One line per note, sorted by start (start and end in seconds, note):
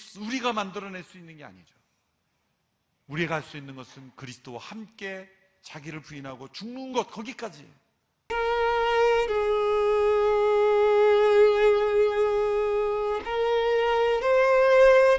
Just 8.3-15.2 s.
8.30 9.27 A#4
9.27 13.21 G#4
13.24 14.21 A#4
14.21 15.18 C5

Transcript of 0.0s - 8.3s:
우리가 만들어낼 수 있는 게 아니죠. 우리가 할 수 있는 것은 그리스도와 함께 자기를 부인하고 죽는 것, 거기까지.